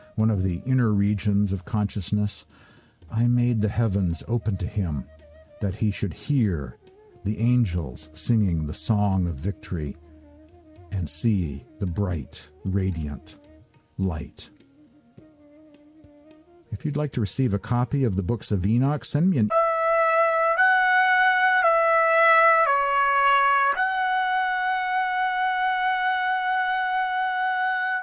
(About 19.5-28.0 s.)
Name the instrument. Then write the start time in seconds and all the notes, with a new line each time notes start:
trumpet
19.50 E5
20.57 F#5
21.62 E5
22.66 C#5
23.75 F#5